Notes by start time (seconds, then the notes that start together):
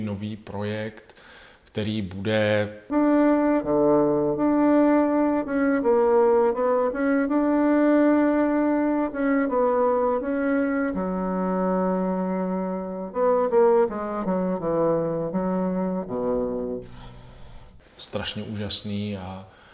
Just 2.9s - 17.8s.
2.90 D4
3.63 D3
4.36 D4
5.45 C#4
5.82 A#3
6.54 B3
6.92 C#4
7.28 D4
9.12 C#4
9.49 B3
10.20 C#4
10.94 F#3
13.12 B3
13.50 A#3
13.89 G#3
14.25 F#3
14.59 E3
15.31 F#3
16.07 B2